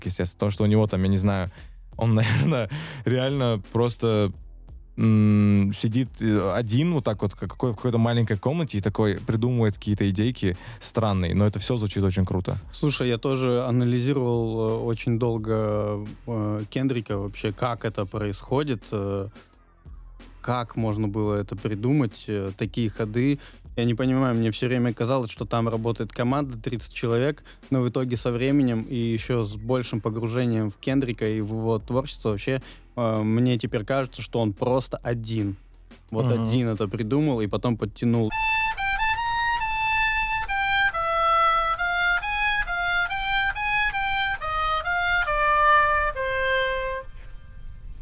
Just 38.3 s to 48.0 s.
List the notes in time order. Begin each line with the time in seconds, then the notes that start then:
38.30 A5
38.77 G5
38.98 A5
39.16 A#5
39.59 A5
40.48 G5
40.93 E5
41.77 F5
42.21 G#5
42.66 F5
43.09 G5
43.55 G#5
43.93 G5
44.40 D#5
44.84 F5
45.25 D5
46.15 C5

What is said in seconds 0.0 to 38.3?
естественно. Потому что у него там, я не знаю, он, наверное, реально просто сидит э, один вот так вот, как в какой-то маленькой комнате и такой придумывает какие-то идейки странные, но это все звучит очень круто. Слушай, я тоже анализировал э, очень долго э, Кендрика вообще, как это происходит, как можно было это придумать, такие ходы. Я не понимаю, мне все время казалось, что там работает команда 30 человек, но в итоге со временем и еще с большим погружением в Кендрика и в его творчество вообще э, мне теперь кажется, что он просто один. Вот Мгм. один это придумал и потом подтянул